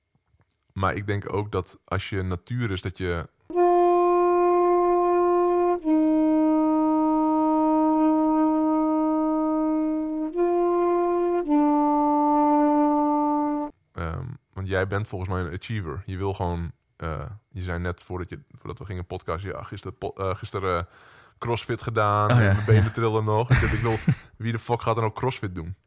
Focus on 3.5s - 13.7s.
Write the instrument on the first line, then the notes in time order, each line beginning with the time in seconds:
saxophone
3.50 F4
5.78 D#4
10.30 F4
11.42 D4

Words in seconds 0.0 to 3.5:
maar ik denk ook dat als je natuur is, dat je,